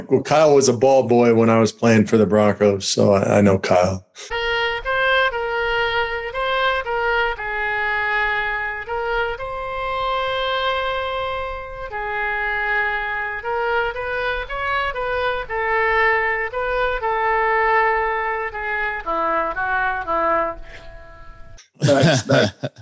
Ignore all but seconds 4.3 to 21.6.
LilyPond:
\new Staff \with { instrumentName = "oboe" } { \time 4/4 \tempo 4 = 118 ais'4 c''4 ais'2 | c''4 ais'4 gis'2~ | gis'4 ais'4 c''2~ | c''2. gis'4~ |
gis'2 ais'4 b'4 | cis''4 b'4 a'2 | b'4 a'2. | gis'4 e'4 fis'4 e'4 | }